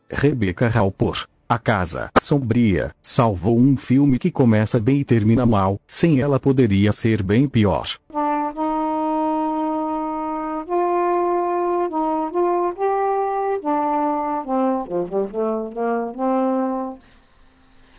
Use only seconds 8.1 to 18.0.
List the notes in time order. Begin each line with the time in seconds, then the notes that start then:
8.10 D4
8.53 D#4
10.65 F4
11.89 D#4
12.30 F4
12.75 G4
13.60 D4
14.44 C4
14.86 F3
15.08 G3
15.30 A3
15.72 A#3
16.14 C4